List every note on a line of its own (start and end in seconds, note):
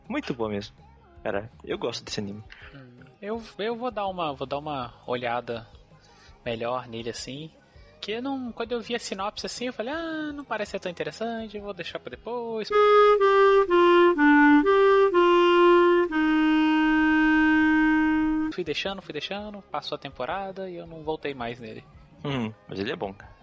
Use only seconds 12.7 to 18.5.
12.70 13.18 G#4
13.18 13.66 G4
13.67 14.15 F4
14.15 14.63 D4
14.63 15.11 G4
15.11 16.08 F4
16.08 18.50 D#4